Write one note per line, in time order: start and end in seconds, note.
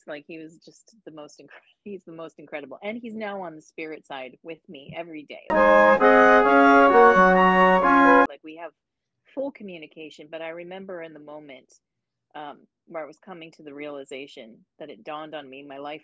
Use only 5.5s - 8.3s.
5.50 5.97 G#3
5.50 5.96 D#4
5.50 6.00 C5
5.50 5.99 G#5
5.98 6.44 C4
5.98 6.89 G#4
5.98 6.42 D#5
5.98 6.44 F#5
6.42 6.91 C#4
6.42 8.02 C#5
6.42 6.89 F5
6.89 7.14 A#3
6.89 7.80 F#4
6.89 7.34 F#5
7.15 7.82 F#3
7.34 7.80 A#5
7.82 8.26 C#4
7.82 8.26 F4
7.82 8.26 G#5
8.03 8.26 B4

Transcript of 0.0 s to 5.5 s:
Like he was just the most incredible he's the most incredible. And he's now on the spirit side with me every day.